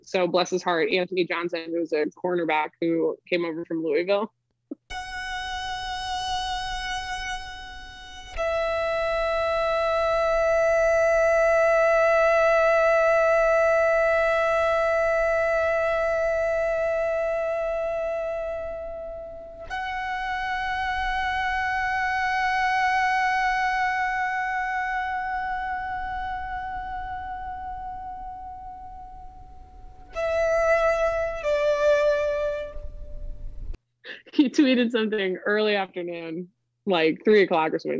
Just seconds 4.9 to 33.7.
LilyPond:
\new Staff \with { instrumentName = "violin" } { \time 4/4 \tempo 4 = 69 fis''1 | e''1~ | e''1~ | e''1~ |
e''4 fis''2.~ | fis''1~ | fis''1~ | fis''4 e''4. d''4. | }